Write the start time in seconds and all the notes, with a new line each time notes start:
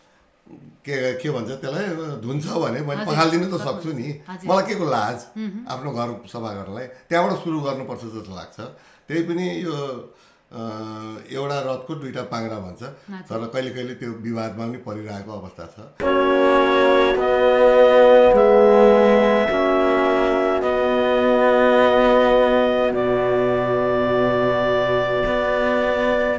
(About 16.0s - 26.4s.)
16.00 A#3 C#4 F#4 C#5
17.15 B3 D#5
18.32 G#3 G#4 E5
19.46 A#3 C#4 F#4
20.61 B3 D#5
22.92 B2 D5
25.25 B3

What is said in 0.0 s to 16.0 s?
के के भन्छ त्यसलाई? धुन्छ भने मैले पखालिदिनु त सक्छु नि। मलाई के को लाज? आफ्नो घर सफा गर्नलाई। त्यहाँबाट सुरु गर्नुपर्छ जस्तो लाग्छ। त्यही पनि यो एउटा रथको दुईवटा पाङ्रा भन्छ। तर कहिले कहिले त्यो विवादमा पनि परिरहेको अवस्था छ।